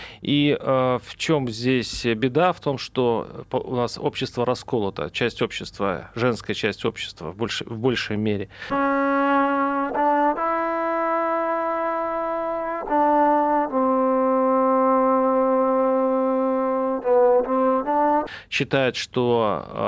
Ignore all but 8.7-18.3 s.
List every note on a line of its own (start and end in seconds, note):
8.70 9.93 C#4
9.95 10.36 D4
10.36 12.86 E4
12.89 13.69 D4
13.69 17.02 C4
17.02 17.43 B3
17.44 17.84 C4
17.84 18.26 D4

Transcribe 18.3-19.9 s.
считает, что